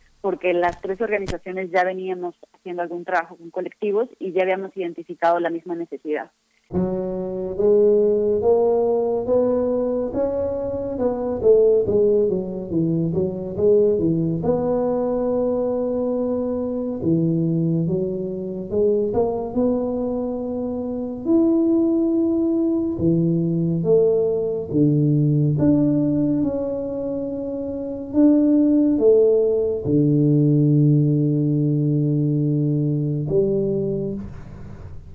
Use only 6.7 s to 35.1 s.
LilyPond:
\new Staff \with { instrumentName = "tuba" } { \time 4/4 \tempo 4 = 70 fis4 gis4 ais4 b4 | cis'4 b8 a8 gis8 fis8 e8 fis8 | gis8 e8 b2. | e4 fis4 gis8 ais8 b4~ |
b4 e'2 e4 | a4 d4 d'4 cis'4~ | cis'4 d'4 a4 d4~ | d2. g4 | }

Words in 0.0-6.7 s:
porque las tres organizaciones ya veníamos haciendo algún trabajo con colectivos y ya habíamos identificado la misma necesidad,